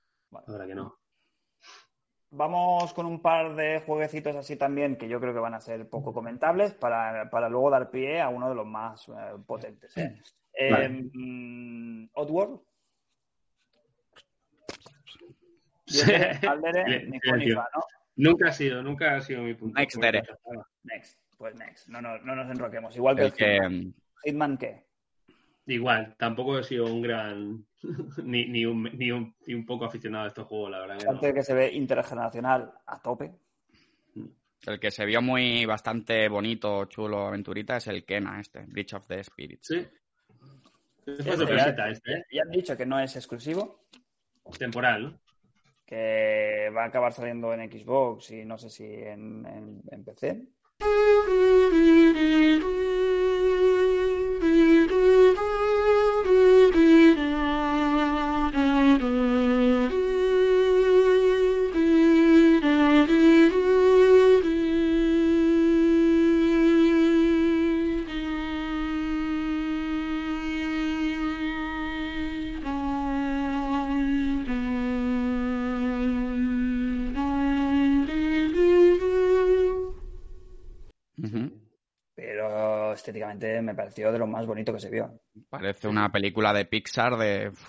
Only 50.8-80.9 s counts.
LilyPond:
\new Staff \with { instrumentName = "viola" } { \time 4/4 \tempo 4 = 66 gis'8 fis'8 e'8 dis'8 fis'2 | e'8 fis'8 gis'4 fis'8 e'8 d'4~ | d'8 cis'8 b4 fis'2 | e'4 d'8 e'8 fis'4 e'4~ |
e'2. dis'4~ | dis'1 | cis'2 b2~ | b4 cis'4 dis'8 f'8 fis'4 | }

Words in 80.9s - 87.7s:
Ujú. Pero estéticamente me pareció de lo más bonito que se vio. Parece una película de Pixar, de,